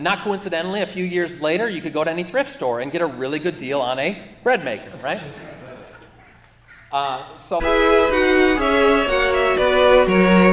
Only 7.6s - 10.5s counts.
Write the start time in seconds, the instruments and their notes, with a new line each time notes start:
7.60 cello E4, viola G#4, violin B4 E5
8.09 cello D#4, viola F#4, violin F#5
8.55 cello C#4, viola G#4, violin C#5 E5
9.05 cello A#3, viola F#4, violin F#5
9.33 violin E5
9.57 cello B3, violin B4 D5
10.06 cello F#3, violin A#4 C#5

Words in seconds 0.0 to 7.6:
not coincidentally, a few years later, you could go to any thrift store and get a really good deal on a bread maker, right? Uh, so